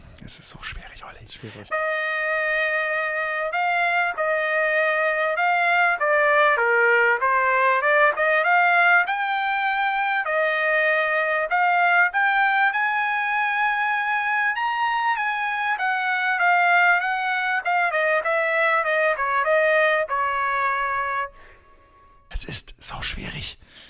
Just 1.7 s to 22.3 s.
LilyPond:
\new Staff \with { instrumentName = "trumpet" } { \time 4/4 \tempo 4 = 98 dis''2. f''4 | dis''2 f''4 d''4 | ais'4 c''4 d''8 dis''8 f''4 | g''2 dis''2 |
f''4 g''4 gis''2~ | gis''4 ais''4 gis''4 fis''4 | f''4 fis''4 f''8 dis''8 e''4 | dis''8 cis''8 dis''4 cis''2 | }